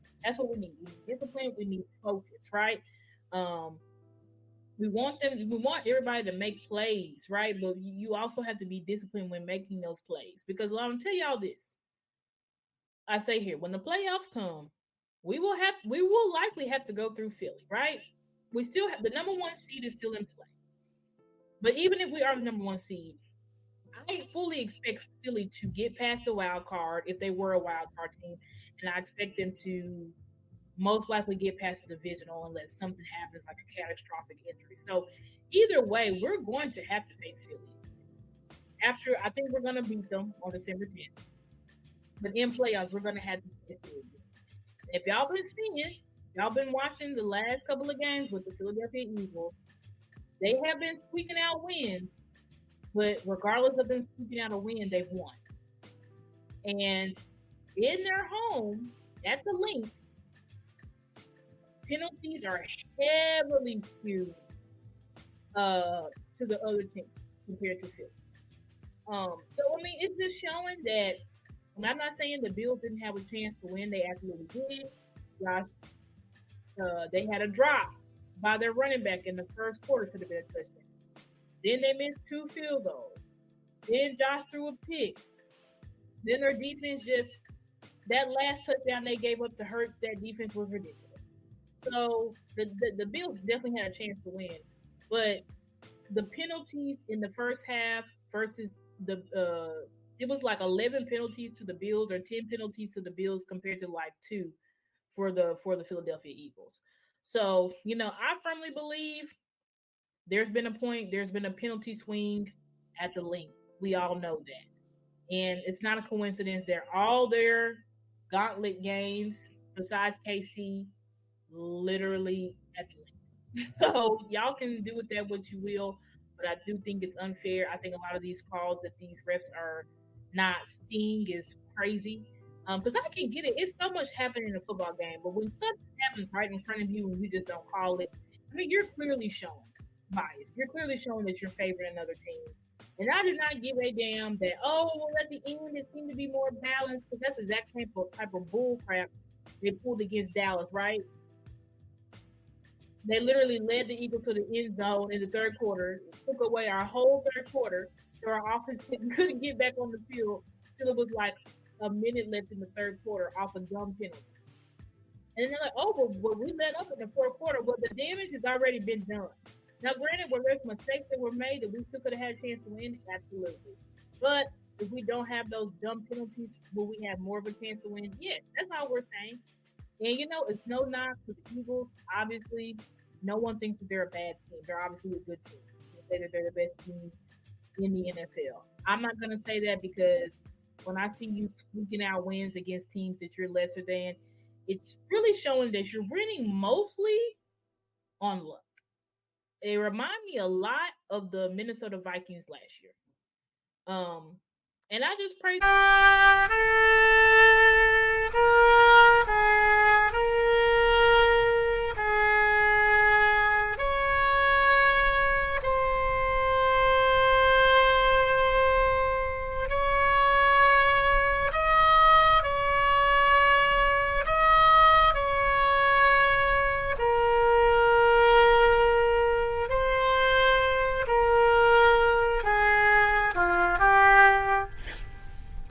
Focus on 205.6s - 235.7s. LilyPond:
\new Staff \with { instrumentName = "oboe" } { \time 4/4 \tempo 4 = 66 g'4 a'2 ais'4 | gis'4 ais'2 gis'4~ | gis'4 cis''2 c''4~ | c''2.~ c''8 cis''8~ |
cis''4. dis''4 cis''4.~ | cis''8 dis''4 cis''2 ais'8~ | ais'2~ ais'8 c''4. | ais'4. gis'4 f'8 g'4 | }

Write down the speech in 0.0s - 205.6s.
That's what we need. We need discipline. We need focus, right? Um, we want them. We want everybody to make plays, right? But you also have to be disciplined when making those plays because I'm gonna tell y'all this. I say here, when the playoffs come, we will have we will likely have to go through Philly, right? We still have the number one seed is still in play. But even if we are the number one seed, I fully expect Philly to get past the wild card if they were a wild card team, and I expect them to most likely get past the divisional unless something happens like a catastrophic injury. So either way, we're going to have to face Philly. after I think we're gonna beat them on December 10th. But in playoffs, we're gonna have to face Philly. if y'all been seeing, y'all been watching the last couple of games with the Philadelphia Eagles, they have been squeaking out wins, but regardless of them squeaking out a win, they've won. And in their home at the Linc, penalties are heavily skewed uh, to the other team compared to Philly. Um, so I mean, it's just showing that. I'm not saying the Bills didn't have a chance to win; they absolutely did. Josh, uh, they had a drop by their running back in the first quarter to the been touchdown. Then they missed two field goals. Then Josh threw a pick. Then their defense just that last touchdown they gave up to Hurts. That defense was ridiculous. So the, the, the Bills definitely had a chance to win, but the penalties in the first half versus the uh, it was like 11 penalties to the Bills or 10 penalties to the Bills compared to like two for the for the Philadelphia Eagles. So, you know, I firmly believe there's been a point, there's been a penalty swing at the Linc. We all know that. And it's not a coincidence. They're all their gauntlet games, besides KC, literally at the Linc. So y'all can do with that what you will but I do think it's unfair. I think a lot of these calls that these refs are not seeing is crazy. Because um, I can get it. It's so much happening in a football game, but when something happens right in front of you and you just don't call it, I mean, you're clearly showing bias. You're clearly showing that you're favoring another team. And I do not give a damn that, oh, well, at the end, it seemed to be more balanced because that's the exact type of, type of bull crap they pulled against Dallas, right? They literally led the Eagles to the end zone in the third quarter, took away our whole third quarter, so our offense couldn't get back on the field until it was like a minute left in the third quarter off a dumb penalty. And they're like, oh, well, well, we let up in the fourth quarter. Well, the damage has already been done. Now, granted, were there mistakes that were made that we still could have had a chance to win? Absolutely. But if we don't have those dumb penalties, will we have more of a chance to win? Yeah, that's all we're saying. And you know, it's no knock to the Eagles. Obviously, no one thinks that they're a bad team. They're obviously a good team. They say that they're the best team in the NFL. I'm not going to say that because when I see you squeaking out wins against teams that you're lesser than, it's really showing that you're winning mostly on luck. They remind me a lot of the Minnesota Vikings last year. Um, and I just pray